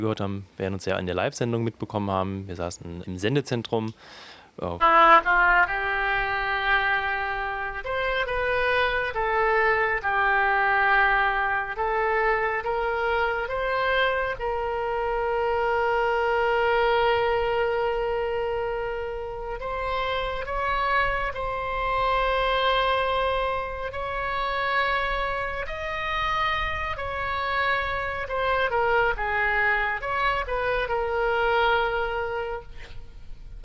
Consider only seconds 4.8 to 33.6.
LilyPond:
\new Staff \with { instrumentName = "oboe" } { \time 4/4 \tempo 4 = 69 e'8 f'8 g'2~ g'8 c''8 | b'4 a'4 g'2 | a'4 ais'4 c''4 ais'4~ | ais'1~ |
ais'4 c''4 cis''4 c''4~ | c''2 cis''2 | dis''4. cis''4. c''8 ais'8 | gis'4 cis''8 b'8 ais'2 | }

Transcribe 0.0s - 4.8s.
gehört haben, werden uns ja in der Live-Sendung mitbekommen haben. Wir saßen im Sendezentrum, äh,